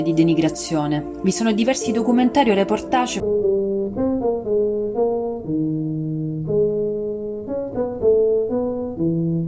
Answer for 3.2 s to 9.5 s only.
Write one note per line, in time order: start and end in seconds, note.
3.20 3.41 G#3
3.41 3.91 G3
3.96 4.20 C4
4.20 4.44 A#3
4.44 4.94 G#3
4.95 5.44 A#3
5.44 6.45 D#3
6.47 7.47 G#3
7.47 7.72 C#4
7.74 7.99 B3
8.00 8.49 A3
8.49 8.97 B3
8.97 9.47 E3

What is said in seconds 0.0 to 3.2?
di denigrazione. Vi sono diversi documentari o reportage